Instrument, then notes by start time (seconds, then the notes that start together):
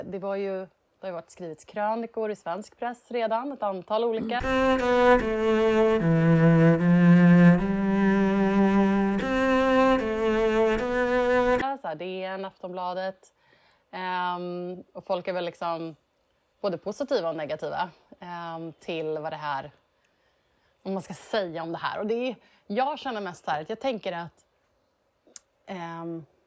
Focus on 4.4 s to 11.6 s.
cello
4.43 C4
4.79 B3
5.20 A3
6.00 E3
6.79 F3
7.58 G3
9.21 C4
9.99 A3
10.79 B3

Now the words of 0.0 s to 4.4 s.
Det, var ju, det har ju varit skrivits krönikor i svensk press redan, ett antal olika.